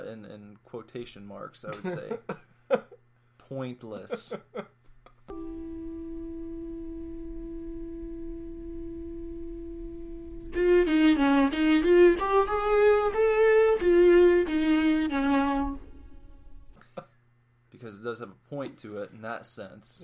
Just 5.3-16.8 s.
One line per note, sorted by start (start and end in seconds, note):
5.30 10.52 E4
10.55 10.86 F4
10.86 11.16 D#4
11.16 11.49 C#4
11.52 11.83 D#4
11.83 12.15 F4
12.19 12.47 G4
12.47 13.12 G#4
13.13 13.78 A4
13.80 14.46 F4
14.46 15.09 D#4
15.09 15.75 C#4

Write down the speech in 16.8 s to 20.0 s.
because it does have a point to it in that sense.